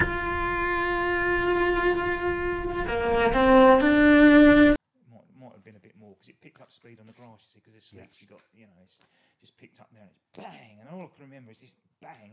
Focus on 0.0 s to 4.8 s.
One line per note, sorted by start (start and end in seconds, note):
0.00 2.85 F4
2.87 3.33 A#3
3.33 3.81 C4
3.81 4.76 D4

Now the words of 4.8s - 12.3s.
It might might have been a bit more because it picked up speed on the grass. You see, because there's Yeah. slicks. You got you know, it's just picked up there and it's bang, and all I can remember is this bang,